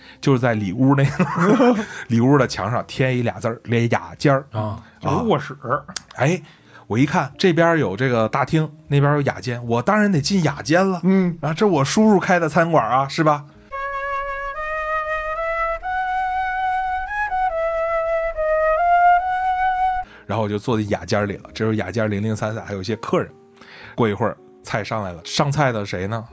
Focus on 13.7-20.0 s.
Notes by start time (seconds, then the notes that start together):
13.71 C#5
14.54 D#5
15.35 E5
15.81 F#5
17.06 G#5
17.28 F#5
17.49 E5
18.34 D#5
18.76 F5
19.19 F#5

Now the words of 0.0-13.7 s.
就是在里屋那个里屋的墙上贴一俩字儿，连雅间儿。啊，就是卧室，哎，我一看这边有这个大厅，那边有雅间，我当然得进雅间了。嗯啊，这我叔叔开的餐馆啊，是吧？